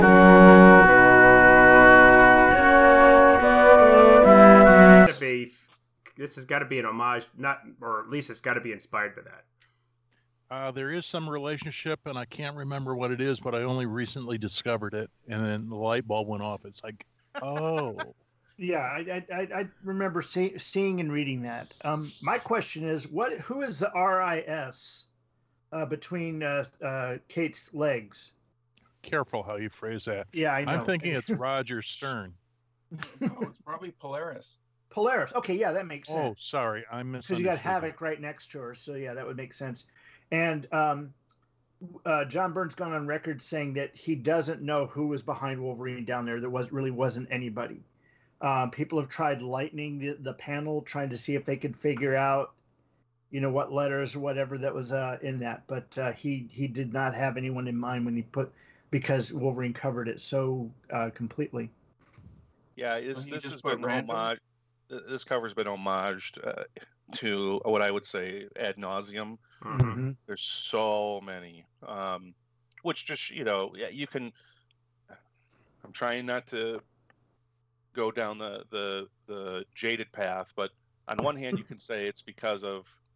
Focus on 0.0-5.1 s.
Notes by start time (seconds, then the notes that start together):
0.00 F#3 C#4 F#4 A#4
0.81 B2 D#4
0.87 B4
2.53 A#3 C#4 C#5
3.40 B3 D5
3.79 A3
4.24 G3 E4 E5
4.64 F#3 F#4